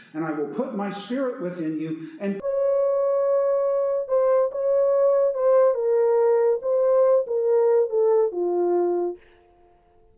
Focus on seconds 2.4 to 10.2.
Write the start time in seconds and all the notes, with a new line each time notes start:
2.40 C#5
4.08 C5
4.51 C#5
5.34 C5
5.74 A#4
6.62 C5
7.27 A#4
7.90 A4
8.31 F4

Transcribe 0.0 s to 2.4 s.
And I will put my spirit within you and